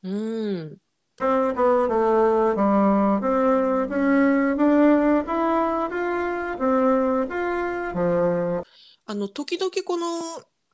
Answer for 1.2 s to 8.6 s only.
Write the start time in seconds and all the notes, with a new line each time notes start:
1.20 C4
1.55 B3
1.88 A3
2.55 G3
3.20 C4
3.89 C#4
4.56 D4
5.26 E4
5.89 F4
6.58 C4
7.29 F4
7.94 F3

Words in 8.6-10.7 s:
あの、時々この